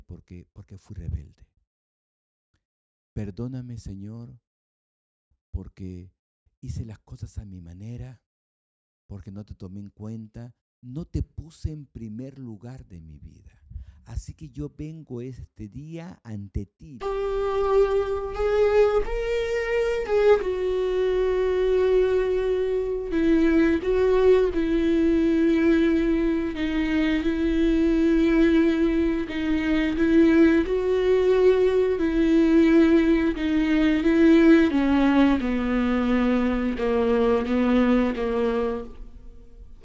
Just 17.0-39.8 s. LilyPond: \new Staff \with { instrumentName = "viola" } { \time 4/4 \tempo 4 = 88 g'2 gis'4 ais'4~ | ais'8 gis'8 fis'2.~ | fis'4 e'4 fis'4 e'4~ | e'2 dis'4 e'4~ |
e'2 dis'4 e'4 | fis'2 e'2 | dis'4 e'4 cis'4 b4~ | b4 ais4 b4 ais4 | }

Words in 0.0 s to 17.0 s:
porque, porque fui rebelde. Perdóname, Señor, porque hice las cosas a mi manera, porque no te tomé en cuenta, no te puse en primer lugar de mi vida. Así que yo vengo este día ante ti,